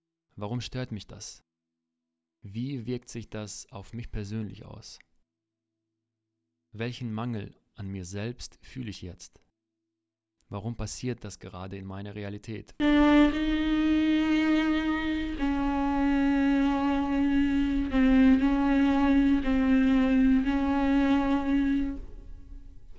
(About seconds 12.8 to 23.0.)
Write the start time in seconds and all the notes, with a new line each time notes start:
12.80 D4
13.32 D#4
15.38 C#4
17.91 C4
18.40 C#4
19.43 C4
20.44 C#4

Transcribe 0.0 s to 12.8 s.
Warum stört mich das? Wie wirkt sich das auf mich persönlich aus? Welchen Mangel an mir selbst fühle ich jetzt? Warum passiert das gerade in meiner Realität?